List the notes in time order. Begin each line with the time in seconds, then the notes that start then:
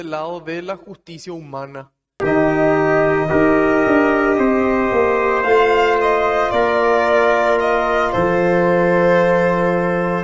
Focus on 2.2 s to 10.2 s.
2.20 D#3 D#4 G4 D#5
3.29 D#4 G4 A#4
3.86 D4
4.37 C4 C5
4.91 A#3
5.43 A3 F4 F5
6.01 D#5
6.51 A#3 A#4 D5
7.60 D#5
8.12 F3 A4 C5